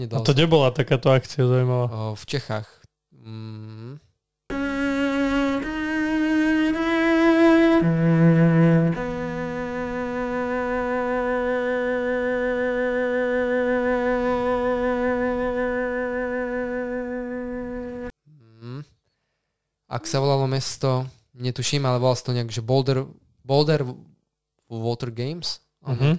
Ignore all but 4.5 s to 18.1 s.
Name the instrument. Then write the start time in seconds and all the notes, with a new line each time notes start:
cello
4.50 C#4
5.63 D#4
6.74 E4
7.81 E3
8.95 B3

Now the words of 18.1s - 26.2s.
mm. Ak sa volalo mesto, netuším, ale volalo to nejak, že Boulder, Boulder Water Games Mm-hmm.